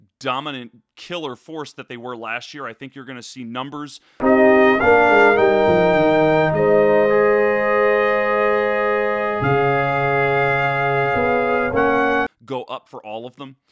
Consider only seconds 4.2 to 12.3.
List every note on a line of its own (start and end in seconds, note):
4.20 4.78 C4
4.20 4.78 D#4
4.20 4.78 G4
4.20 4.80 D#5
4.78 5.09 A#3
4.78 5.35 D4
4.78 6.51 A#4
4.78 5.37 F5
5.09 5.38 G#3
5.35 5.67 G3
5.35 7.08 D#4
5.35 6.52 G5
5.67 5.95 F3
5.95 6.52 D#3
6.52 9.40 G#3
6.52 9.43 C5
6.52 9.42 D#5
7.09 11.71 G#4
9.41 11.14 C#3
9.41 12.27 C#5
9.41 11.73 F5
11.14 11.72 B3
11.72 12.27 A#3
11.72 12.27 C#4
11.72 12.27 F#5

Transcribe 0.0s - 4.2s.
dominant killer force that they were last year. I think you're going to see numbers